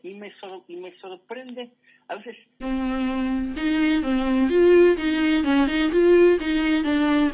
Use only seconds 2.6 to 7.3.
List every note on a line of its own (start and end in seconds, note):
2.60 3.55 C4
3.56 4.02 D#4
4.02 4.49 C4
4.49 4.96 F4
4.97 5.43 D#4
5.43 5.67 C#4
5.67 5.90 D#4
5.91 6.39 F4
6.40 6.84 D#4
6.84 7.31 D4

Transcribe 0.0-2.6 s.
Y me, y me sorprende a veces